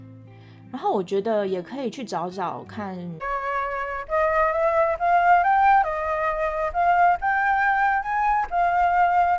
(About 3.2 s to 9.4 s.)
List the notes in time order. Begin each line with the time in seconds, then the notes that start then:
3.20 C#5
4.08 D#5
4.52 E5
4.99 F5
5.43 G5
5.83 D#5
6.73 F5
7.20 G5
8.02 G#5
8.50 F5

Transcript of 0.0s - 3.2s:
然后我觉得也可以去找找看